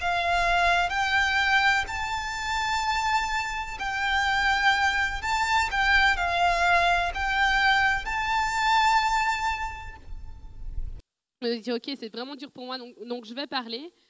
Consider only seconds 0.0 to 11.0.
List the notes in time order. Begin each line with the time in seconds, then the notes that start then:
0.00 F5
0.89 G5
1.87 A5
3.79 G5
5.21 A5
5.71 G5
6.16 F5
7.14 G5
8.05 A5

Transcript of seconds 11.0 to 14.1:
Je dit Ok, c'est vraiment dur pour moi, donc, je vais parler,